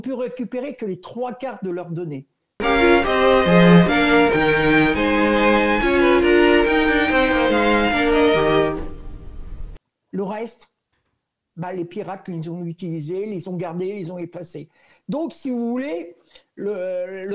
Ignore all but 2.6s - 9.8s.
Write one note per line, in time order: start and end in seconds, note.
2.60 3.04 C#4
2.60 2.80 G4
2.60 3.03 A#4
2.60 3.04 F5
2.80 3.01 F4
3.03 3.45 C4
3.03 3.45 G4
3.03 3.89 C5
3.03 3.87 D#5
3.45 3.86 F3
3.45 3.86 G#4
3.86 4.28 A#3
3.86 4.29 D4
3.86 4.95 A#4
3.86 4.30 F5
4.32 4.95 D#3
4.32 5.81 D#4
4.32 4.95 G5
4.95 5.80 G#3
4.95 5.80 C5
4.95 6.22 G#5
5.81 6.22 C#4
5.81 6.66 F4
5.81 6.00 C#5
6.00 6.21 B4
6.21 6.65 D4
6.21 7.06 A#4
6.21 6.65 A#5
6.65 6.88 D#4
6.65 7.92 D#4
6.65 7.50 G5
6.88 7.09 D4
7.08 7.31 C4
7.08 7.92 C5
7.31 7.48 A#3
7.48 7.91 G#3
7.48 8.12 F5
7.91 8.34 A#3
7.91 8.34 D4
7.91 8.77 A#4
8.12 8.76 D#5
8.34 8.77 D#3
8.34 8.77 G4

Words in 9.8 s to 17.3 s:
Le reste, bah, les pirates les ont utilisés, les ont gardés, les ont effacés. Donc, si vous voulez, le,